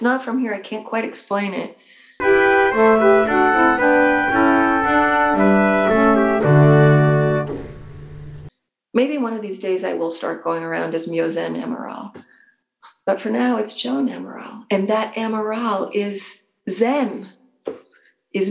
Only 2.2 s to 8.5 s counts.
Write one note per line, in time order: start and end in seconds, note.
2.20 2.72 E4
2.20 2.72 G4
2.20 2.71 B4
2.20 2.74 G5
2.71 3.25 A3
2.71 2.98 A4
2.71 2.97 C5
2.71 3.28 E5
2.98 3.25 G4
2.98 3.26 B4
3.26 3.53 D4
3.26 3.52 F#4
3.26 3.78 A4
3.26 3.80 F#5
3.52 3.76 C4
3.52 3.77 E4
3.76 4.28 B3
3.76 4.29 D4
3.76 4.31 B4
3.76 4.83 G5
4.29 4.83 C#4
4.29 4.82 E4
4.29 5.38 A4
4.83 5.33 D4
4.83 5.90 D4
4.83 5.36 F#5
5.33 5.86 G3
5.33 5.89 B4
5.33 6.41 E5
5.89 6.42 A3
5.89 6.40 C#4
5.89 6.15 A4
6.15 6.41 G4
6.40 7.49 D3
6.40 7.45 A3
6.40 7.47 F#4
6.40 7.47 D5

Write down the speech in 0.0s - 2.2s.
not from here. I can't quite explain it.